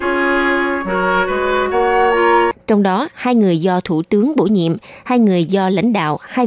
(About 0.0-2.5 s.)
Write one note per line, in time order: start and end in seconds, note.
0.00 0.84 C#4
0.00 0.82 F4
0.00 0.84 G#4
0.00 1.67 C#5
0.84 1.26 F#3
0.84 2.12 F#4
0.84 1.26 A#4
1.26 1.71 G#3
1.26 1.68 B4
1.69 2.51 A#3
1.69 2.51 C#5
1.69 2.11 F#5
2.11 2.51 F4
2.11 2.51 A#5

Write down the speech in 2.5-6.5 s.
trong đó hai người do Thủ tướng bổ nhiệm, hai người do lãnh đạo hai